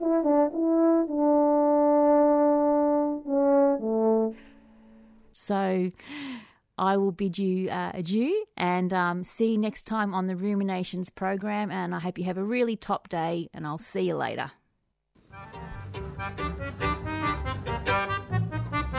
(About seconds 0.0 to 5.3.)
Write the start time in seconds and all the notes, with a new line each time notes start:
0.00 E4
0.23 D4
0.53 E4
1.07 D4
3.25 C#4
3.79 A3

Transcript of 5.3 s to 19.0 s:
So I will bid you uh, adieu and um, see you next time on the Ruminations program. And I hope you have a really top day, and I'll see you later.